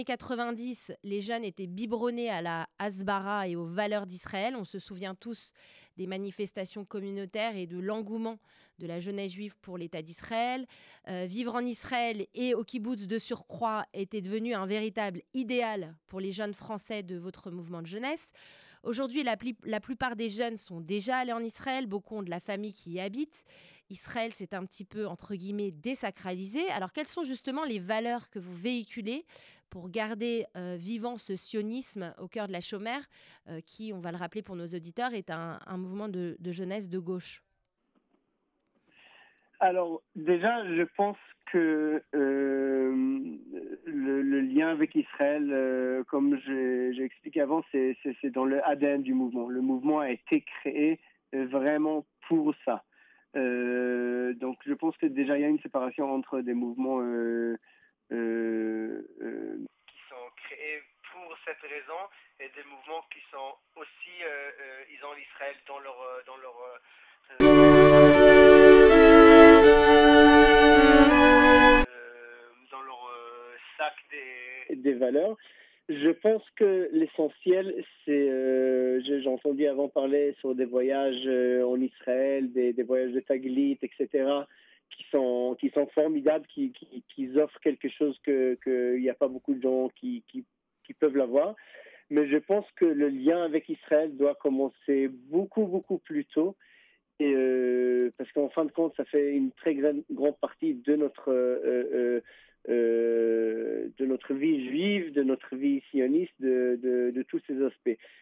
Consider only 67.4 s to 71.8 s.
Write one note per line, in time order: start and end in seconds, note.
67.40 68.15 D3
67.40 68.15 D4
67.40 68.13 F#4
67.40 68.89 D5
68.13 68.88 D4
68.13 68.89 F#4
68.13 71.08 A4
68.88 69.62 C#4
68.88 69.63 E4
68.88 69.63 E5
69.63 71.84 D4
69.63 70.74 D4
69.63 71.09 F#5
70.74 71.10 C#4
71.08 71.84 B3
71.08 71.82 B4
71.08 71.83 G#5